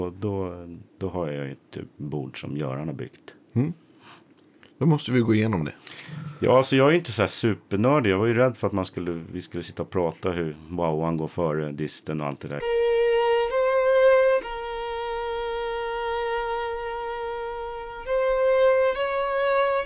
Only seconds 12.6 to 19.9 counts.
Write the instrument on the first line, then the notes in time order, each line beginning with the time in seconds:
violin
12.60 A#4
13.50 C5
14.42 A#4
18.05 C5
18.95 C#5